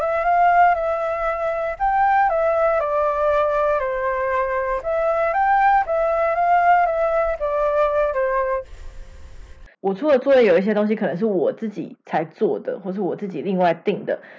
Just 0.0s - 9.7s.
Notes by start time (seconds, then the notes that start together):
0.00 E5
0.24 F5
0.74 E5
1.79 G5
2.29 E5
2.79 D5
3.79 C5
4.83 E5
5.33 G5
5.86 E5
6.35 F5
6.85 E5
7.39 D5
8.13 C5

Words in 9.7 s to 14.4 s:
我出的作业有一些东西可能是我自己才做的，或是我自己另外定的，